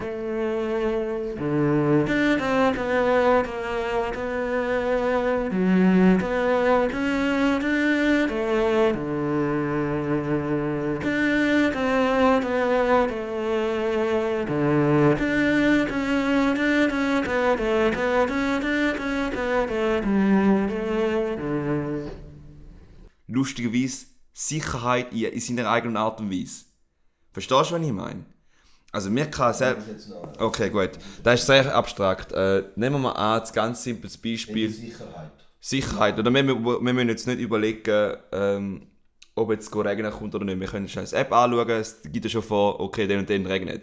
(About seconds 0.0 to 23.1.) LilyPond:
\new Staff \with { instrumentName = "cello" } { \time 4/4 \tempo 4 = 87 a2 d4 d'8 c'8 | b4 ais4 b2 | fis4 b4 cis'4 d'4 | a4 d2. |
d'4 c'4 b4 a4~ | a4 d4 d'4 cis'4 | d'8 cis'8 b8 a8 b8 cis'8 d'8 cis'8 | b8 a8 g4 a4 d4 | }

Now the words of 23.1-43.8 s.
lustigerweise, Sicherheit in, in seiner eigenen Art und Weise. Verstehst du, was ich meine? Also mir kann selbst... Okay, gut. Das ist sehr abstrakt. Äh, nehmen wir mal an, ein ganz simples Beispiel. Sicherheit. Sicherheit. Oder wir, wir, wir müssen jetzt nicht überlegen, ähm, ob jetzt regnen kommt oder nicht. Wir können eine App anschauen, es gibt ja schon vor, okay, den und den regnet